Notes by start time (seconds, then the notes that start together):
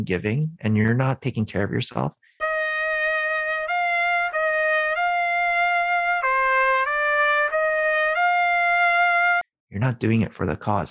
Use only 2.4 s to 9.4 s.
2.40 D#5
3.67 F5
4.32 D#5
4.95 F5
6.22 C5
6.85 D5
7.51 D#5
8.15 F5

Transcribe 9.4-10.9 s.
you're not doing it for the cause.